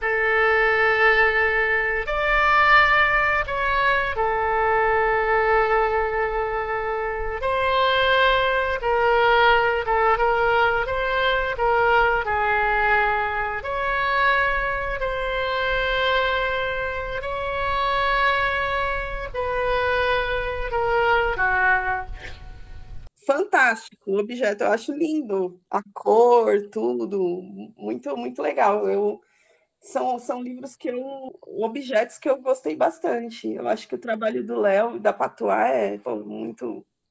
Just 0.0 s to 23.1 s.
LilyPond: \new Staff \with { instrumentName = "oboe" } { \time 4/4 \tempo 4 = 87 a'2. d''4~ | d''4 cis''4 a'2~ | a'2~ a'8. c''4~ c''16~ | c''8. ais'4. a'8 ais'4 c''16~ |
c''8. ais'4 gis'2 cis''16~ | cis''4.~ cis''16 c''2~ c''16~ | c''4 cis''2. | b'2 ais'4 fis'4 | }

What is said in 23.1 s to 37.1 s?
fantástico. O objeto eu acho lindo, a cor, tudo, muito muito legal. Eu são, são livros que eu, objetos que eu gostei bastante. Eu acho que o trabalho do Léo e da Patuá é pô, muito